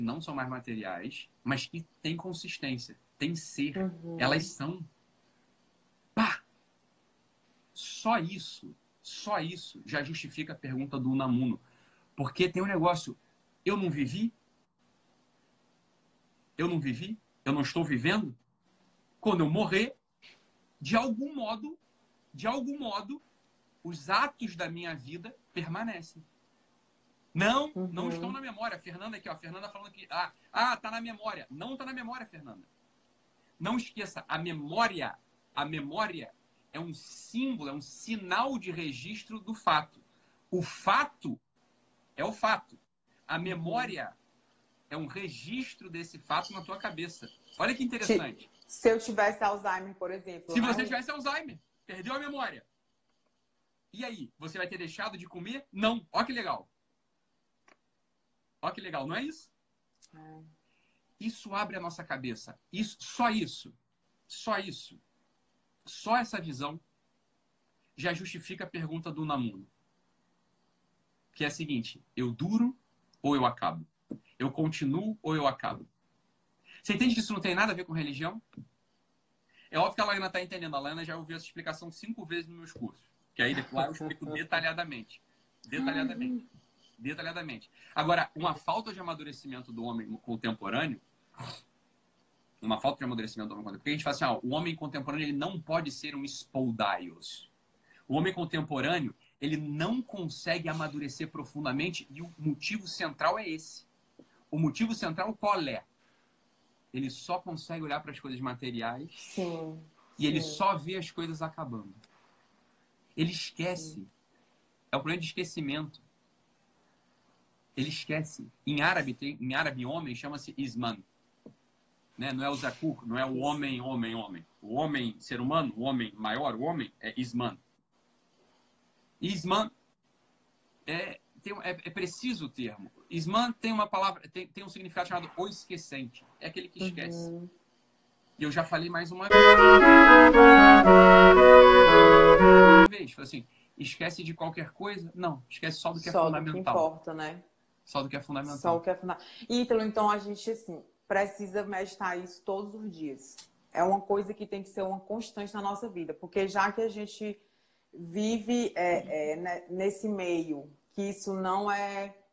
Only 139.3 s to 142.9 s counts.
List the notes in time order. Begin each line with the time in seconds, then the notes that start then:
139.30 G#3 G#4 B4 D#5
139.57 F#4 A#4
139.79 C#4 E4 G#4 E5
140.05 B3 D#4
140.32 A#3 C#4 C#5 F#5
140.56 G#3
140.83 F#3 F#4 A#4 E5
141.34 B3 B4 D#5
141.61 C#5
141.85 E3 G#4
142.38 F#3 F#4 A#4
142.64 E4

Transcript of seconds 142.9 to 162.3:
vez, falei assim, esquece de qualquer coisa? Não, esquece só do que é Só do que fundamental. importa, né? Só do que é fundamental. Só o que é fundamental. Ítalo, então a gente, assim, precisa meditar isso todos os dias. É uma coisa que tem que ser uma constante na nossa vida, porque já que a gente vive é, é, né, nesse meio, que isso não é